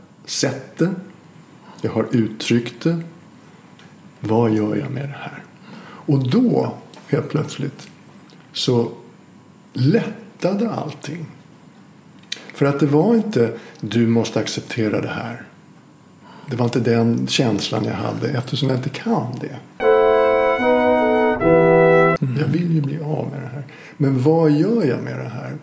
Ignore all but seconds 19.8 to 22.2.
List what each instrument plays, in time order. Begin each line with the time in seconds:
19.80 tuba A3, trombone E4, horn C5, trumpet F#5
20.57 tuba B3, trombone D#4, horn B4
20.98 horn A4
21.39 tuba E3, trombone B3, horn G4, trumpet E5